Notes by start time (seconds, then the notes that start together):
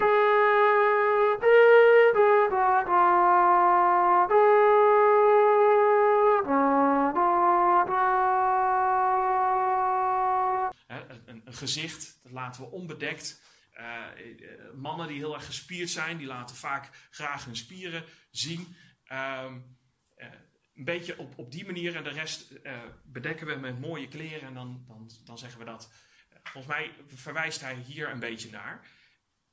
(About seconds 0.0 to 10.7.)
0.00 G#4
1.42 A#4
2.14 G#4
2.50 F#4
2.86 F4
4.29 G#4
6.44 C#4
7.14 F4
7.86 F#4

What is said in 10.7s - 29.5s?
een, een, gezicht, dat laten we onbedekt. Uh, mannen die heel erg gespierd zijn, die laten vaak graag hun spieren zien. Um, uh, een beetje op, op die manier en de rest bedekken we met mooie kleren en dan, dan, dan zeggen we dat. Volgens mij verwijst hij hier een beetje naar.